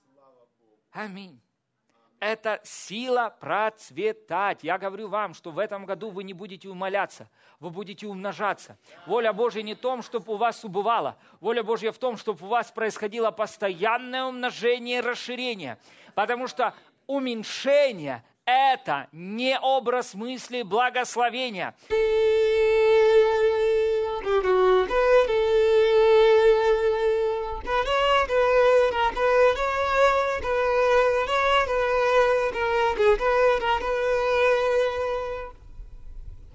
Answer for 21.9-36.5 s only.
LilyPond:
\new Staff \with { instrumentName = "violin" } { \time 4/4 \tempo 4 = 141 a'1~ | a'4. g'8 fis'4 b'4 | a'1~ | a'4. b'8 cis''4 b'4~ |
b'8 ais'8 b'4 cis''2 | b'2 cis''4 b'4~ | b'4 ais'4 gis'8 b'4 ais'8 | b'1 | }